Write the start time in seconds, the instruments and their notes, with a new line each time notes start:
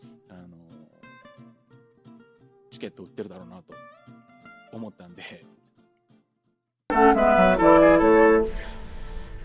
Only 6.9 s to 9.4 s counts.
6.90 bassoon A3, clarinet C#4, oboe A4, flute F#5
7.14 bassoon G#3, clarinet B3, oboe B4, flute E5
7.36 bassoon F#3
7.56 bassoon E3, clarinet E4, oboe A4, flute D5
7.81 oboe G#4
7.98 bassoon A3, oboe A4, flute C#5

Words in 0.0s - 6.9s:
あの、チケット売ってるだろうなと思ったんで、